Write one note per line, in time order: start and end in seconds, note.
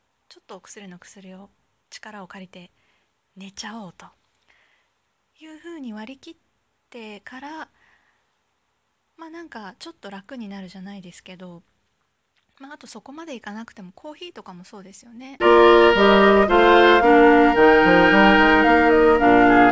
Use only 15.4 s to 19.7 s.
15.40 15.94 A#3
15.40 15.94 F4
15.40 16.46 A#4
15.40 15.94 D5
15.94 16.48 G3
15.94 16.47 G4
15.94 16.48 D#5
16.47 17.00 A3
16.47 17.01 F4
16.47 17.02 C5
16.47 17.55 F5
17.00 17.54 A#3
17.00 17.55 D4
17.00 19.46 A#4
17.55 17.83 D#3
17.55 19.18 D#4
17.55 18.63 G5
17.84 18.11 F3
18.11 18.37 G3
18.37 18.64 G#3
18.63 19.20 A#3
18.63 18.90 F5
18.90 19.17 D#5
19.18 19.71 A#2
19.18 19.71 D4
19.18 19.71 F5
19.48 19.71 G#4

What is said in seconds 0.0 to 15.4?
ちょっとお薬の薬を力を借りて寝ちゃおうというふうに割り切ってからまあなんかちょっと楽になるじゃないですけど、まあ、あとそこまでいかなくてもコーヒーとかもそうですよね。